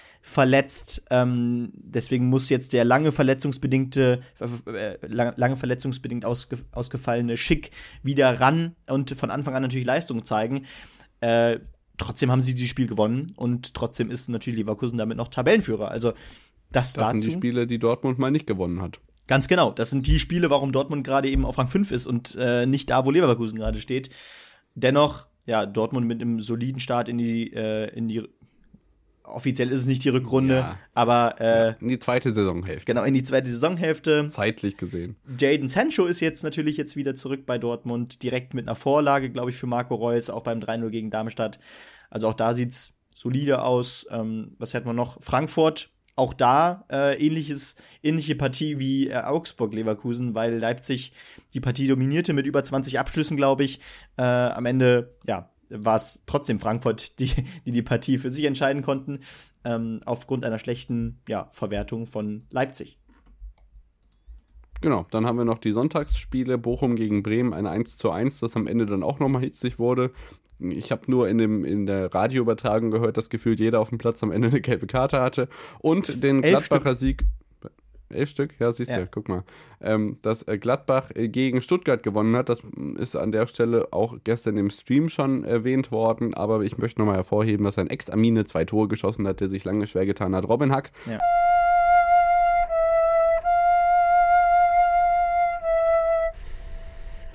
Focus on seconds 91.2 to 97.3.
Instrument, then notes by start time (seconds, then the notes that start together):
flute
91.20 F5
92.67 E5
93.43 F5
95.59 E5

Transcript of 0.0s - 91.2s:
verletzt. Ähm, deswegen muss jetzt der lange verletzungsbedingte, äh, lange, verletzungsbedingt ausge, ausgefallene Schick wieder ran und von Anfang an natürlich Leistung zeigen. Äh, trotzdem haben sie dieses Spiel gewonnen und trotzdem ist natürlich Leverkusen damit noch Tabellenführer. Also das, Das dazu. sind die Spiele, die Dortmund mal nicht gewonnen hat. Ganz genau. Das sind die Spiele, warum Dortmund gerade eben auf Rang 5 ist und äh, nicht da, wo Leverkusen gerade steht. Dennoch, ja, Dortmund mit einem soliden Start in die, äh, in die offiziell ist es nicht die Rückrunde, Ja. aber äh, In die zweite Saisonhälfte. genau in die zweite Saisonhälfte. Zeitlich gesehen. Jaden Sancho ist jetzt natürlich jetzt wieder zurück bei Dortmund, direkt mit einer Vorlage, glaube ich, für Marco Reus, auch beim 3-0 gegen Darmstadt. Also auch da sieht's solide aus. Ähm, was hätten wir noch? Frankfurt, auch da äh, ähnliches, ähnliche Partie wie äh, Augsburg-Leverkusen, weil Leipzig die Partie dominierte mit über 20 Abschlüssen, glaube ich. Äh, am Ende, ja, war es trotzdem Frankfurt, die, die die Partie für sich entscheiden konnten, ähm, aufgrund einer schlechten ja, Verwertung von Leipzig. Genau, dann haben wir noch die Sonntagsspiele, Bochum gegen Bremen, ein 1 zu 1, das am Ende dann auch nochmal hitzig wurde. Ich habe nur in, dem, in der Radioübertragung gehört, dass gefühlt jeder auf dem Platz am Ende eine gelbe Karte hatte. Und den Elf Gladbacher Sieg. Elf Stück? Ja, siehst du, Ja. guck mal. Ähm, dass äh, Gladbach äh, gegen Stuttgart gewonnen hat, das mm, ist an der Stelle auch gestern im Stream schon erwähnt worden, aber ich möchte nochmal hervorheben, dass ein Ex-Amine zwei Tore geschossen hat, der sich lange schwer getan hat. Robin Hack Ja.